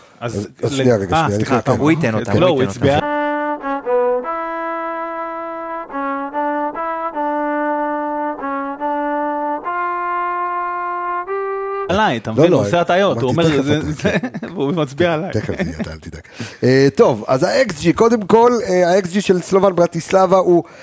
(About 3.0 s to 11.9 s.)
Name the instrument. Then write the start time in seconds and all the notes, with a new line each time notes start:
trombone
3.00 D4
3.62 C#4
3.85 B3
4.23 E4
5.91 C#4
6.32 D4
6.75 E4
7.13 D4
8.40 C#4
8.79 D4
9.64 F4
11.27 G4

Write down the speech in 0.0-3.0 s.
אז ל- שנייה רגע, אה, שנייה. סליחה, כן. הוא ייתן אותה, לא, הוא הצביע.